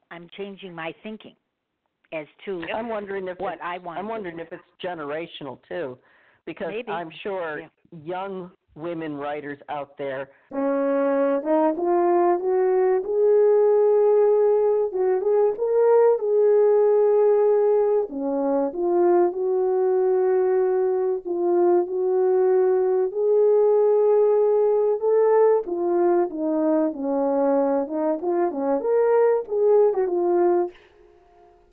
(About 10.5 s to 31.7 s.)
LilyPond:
\new Staff \with { instrumentName = "horn" } { \time 4/4 \tempo 4 = 95 cis'4. dis'8 f'4 fis'4 | gis'2. fis'8 gis'8 | ais'4 gis'2. | cis'4 f'4 fis'2~ |
fis'4 f'4 fis'2 | gis'2. a'4 | f'4 dis'4 cis'4. dis'8 | f'8 cis'8 ais'4 gis'8. fis'16 f'4 | }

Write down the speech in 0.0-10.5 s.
I'm changing my thinking as to I'm wondering if what I want. I'm wondering if it's generational too, because Maybe. I'm sure Yeah. young women writers out there